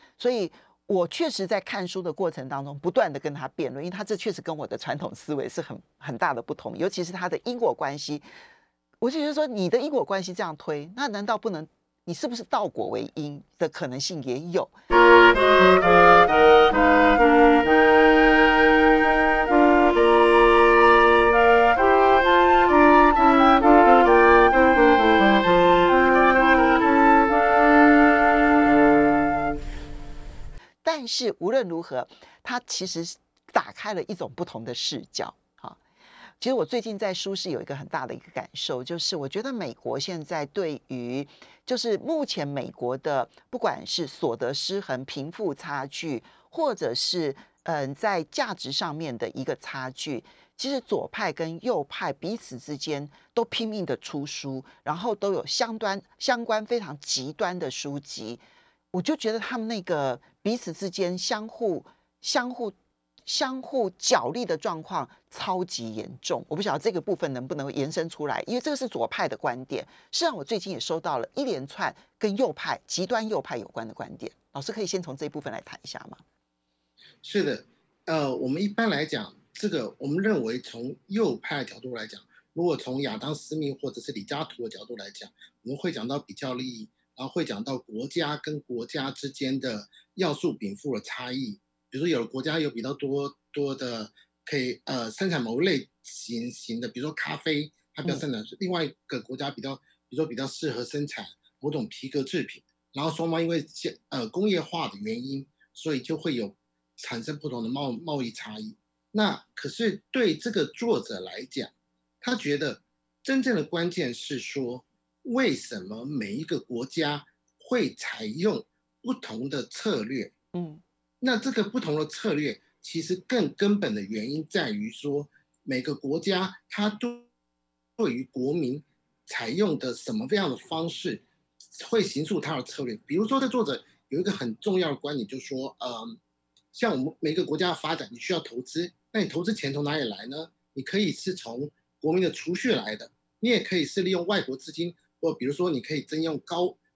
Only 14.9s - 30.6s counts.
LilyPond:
<<
  \new Staff \with { instrumentName = "flute" } { \time 4/4 \tempo 4 = 131 cis''4 dis''4 f''4 fis''4 | f''2 g''2~ | g''2 f''4 ais''4~ | ais''2 f''4 g''4 |
a''4 ais''4 a''8 g''8 f''4 | g''2. a''4 | g''2 a''4 f''4~ | f''1 | }
  \new Staff \with { instrumentName = "oboe" } { \time 4/4 ais'4 c''4 d''4 dis''4 | b'4 ais'2.~ | ais'2. d''4~ | d''2. c''4~ |
c''4 d''4 e''4 a'4 | d''4 c''2.~ | c''8 d''8 c''8 ais'8 a'2~ | a'1 | }
  \new Staff \with { instrumentName = "clarinet" } { \time 4/4 f'4 fis'4 gis'4 ais'4 | dis'4 d'4 dis'2~ | dis'2 f'2~ | f'2 ais'4 g'4 |
f'2 e'4 f'4~ | f'4 e'8 d'8 e'4 f'4~ | f'4 e'2 d'4~ | d'1 | }
  \new Staff \with { instrumentName = "bassoon" } { \time 4/4 ais4 gis8 fis8 f4 dis4 | gis4 ais4 dis2~ | dis4 dis'4 d'4 ais4~ | ais2. e'4 |
f'4 d'4 cis'4 d'8 c'8 | ais4 c'8 ais8 a8 g8 f4 | c'2 cis'4 d'4~ | d'2 d2 | }
>>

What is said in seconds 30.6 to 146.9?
但是无论如何，他其实打开了一种不同的视角。哈，其实我最近在书市有一个很大的一个感受，就是我觉得美国现在对于，就是目前美国的不管是所得失衡、贫富差距，或者是嗯在价值上面的一个差距。其实左派跟右派彼此之间都拼命的出书，然后都有相端相关非常极端的书籍，我就觉得他们那个彼此之间相互相互相互角力的状况超级严重。我不晓得这个部分能不能延伸出来，因为这个是左派的观点。实际上，我最近也收到了一连串跟右派极端右派有关的观点。老师可以先从这一部分来谈一下吗？是的，呃，我们一般来讲。这个我们认为，从右派角度来讲，如果从亚当·斯密或者是李嘉图的角度来讲，我们会讲到比较利益，然后会讲到国家跟国家之间的要素禀赋的差异。比如说，有的国家有比较多多的可以呃生产某类型型的，比如说咖啡，它比较生产；嗯、另外一个国家比较，比如说比较适合生产某种皮革制品。然后双方因为呃工业化的原因，所以就会有产生不同的贸贸易差异。那可是对这个作者来讲，他觉得真正的关键是说，为什么每一个国家会采用不同的策略？嗯，那这个不同的策略，其实更根本的原因在于说，每个国家它都对于国民采用的什么样的方式，会形塑它的策略。比如说，这作者有一个很重要的观点，就是说，嗯，像我们每个国家的发展，你需要投资。那你投资钱从哪里来呢？你可以是从国民的储蓄来的，你也可以是利用外国资金，或比如说你可以征用高，